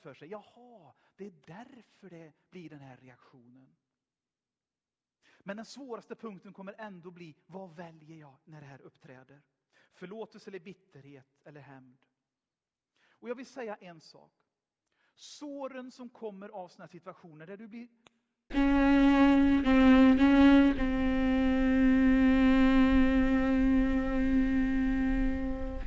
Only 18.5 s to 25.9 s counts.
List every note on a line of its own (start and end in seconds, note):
18.53 19.64 C#4
19.64 20.18 C4
20.18 20.74 C#4
20.77 25.86 C4